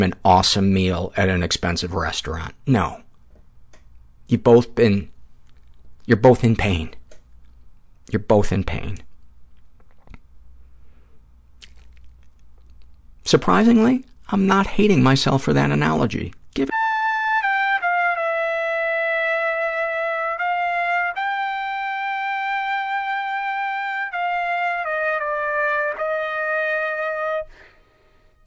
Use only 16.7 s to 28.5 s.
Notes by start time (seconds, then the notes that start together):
16.70 A5
17.42 G5
17.81 F5
18.16 E5
20.38 F5
21.15 G5
24.12 F5
24.84 D#5
25.19 D5
25.98 D#5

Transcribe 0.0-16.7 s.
an awesome meal at an expensive restaurant." No. You've both been you're both in pain. You're both in pain. Surprisingly, I'm not hating myself for that analogy. Give